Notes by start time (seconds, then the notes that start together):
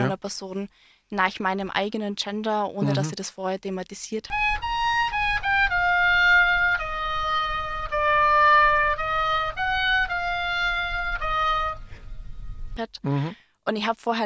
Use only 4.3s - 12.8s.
4.30 G#5
4.62 A#5
5.12 G#5
5.42 G5
5.69 F5
6.78 D#5
7.91 D5
8.97 D#5
9.56 F#5
10.08 F5
11.20 D#5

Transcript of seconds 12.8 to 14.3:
hat. Mhm. Und ich habe vorher